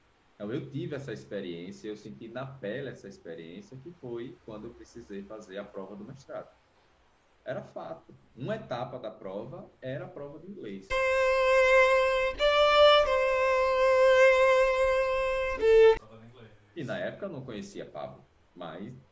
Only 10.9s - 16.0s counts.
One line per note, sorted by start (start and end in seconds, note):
10.90 12.34 C5
12.39 13.05 D5
13.05 15.58 C5
15.60 15.96 A4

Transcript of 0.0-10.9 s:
Então, eu tive essa experiência, eu senti na pele essa experiência, que foi quando eu precisei fazer a prova do mestrado. Era fato. Uma etapa da prova era a prova de inglês.